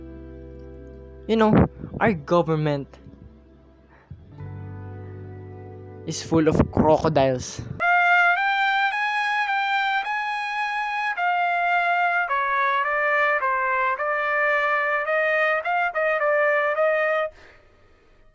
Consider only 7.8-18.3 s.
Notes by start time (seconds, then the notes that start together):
7.80 F5
8.36 G5
8.91 G#5
9.47 G5
10.04 G#5
11.16 F5
12.28 C#5
12.84 D5
13.40 C5
13.97 D5
15.05 D#5
15.64 F5
15.94 D#5
16.19 D5
16.75 D#5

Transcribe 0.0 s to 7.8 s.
You know, our government is full of crocodiles